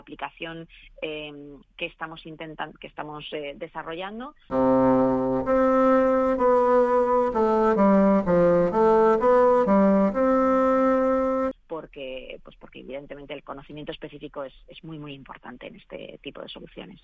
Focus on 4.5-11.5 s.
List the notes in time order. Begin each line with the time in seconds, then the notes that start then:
4.50 C3
5.45 C4
6.37 B3
7.33 A3
7.76 G3
8.25 F3
8.71 A3
9.19 B3
9.65 G3
10.12 C4